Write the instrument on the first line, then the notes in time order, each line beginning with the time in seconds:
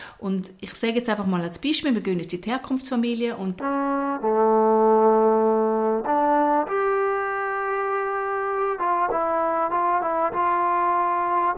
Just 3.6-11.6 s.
trombone
3.60 C#4
4.20 A3
6.05 D4
6.67 G4
8.78 F4
9.10 E4
9.71 F4
10.01 E4
10.32 F4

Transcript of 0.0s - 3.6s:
Und ich sage jetzt einfach mal als Beispiel, wir gehen jetzt in die Herkunftsfamilie und